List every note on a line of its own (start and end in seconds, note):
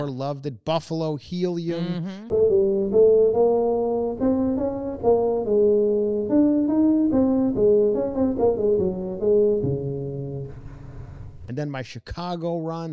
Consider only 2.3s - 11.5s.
2.30 2.49 A3
2.49 2.91 G3
2.92 3.33 A3
3.33 4.17 A#3
4.20 4.57 C4
4.57 4.99 C#4
5.03 5.45 A#3
5.45 6.29 G#3
6.29 6.68 D4
6.68 7.09 D#4
7.12 7.54 C4
7.55 7.94 G#3
7.94 8.15 C#4
8.15 8.36 C4
8.38 8.57 A#3
8.57 8.78 G#3
8.78 9.20 F#3
9.20 9.62 G#3
9.62 10.46 C#3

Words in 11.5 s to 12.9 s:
and then my Chicago run.